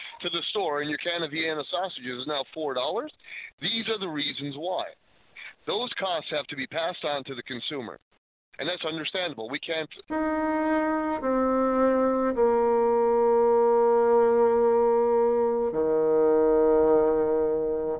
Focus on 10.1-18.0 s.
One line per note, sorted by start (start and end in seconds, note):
10.10 11.21 D#4
11.21 12.34 C4
12.34 15.72 A#3
15.72 17.98 D#3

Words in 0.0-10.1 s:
to the store and your can of Vienna sausages is now $4, these are the reasons why. Those costs have to be passed on to the consumer. And that's understandable. We can't,